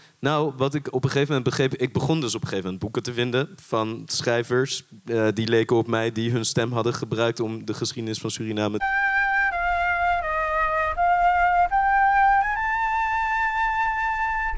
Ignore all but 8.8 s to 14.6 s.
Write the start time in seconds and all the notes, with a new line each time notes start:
8.80 G5
9.51 F5
10.22 D#5
10.96 F5
11.70 G5
12.41 G#5
12.55 A5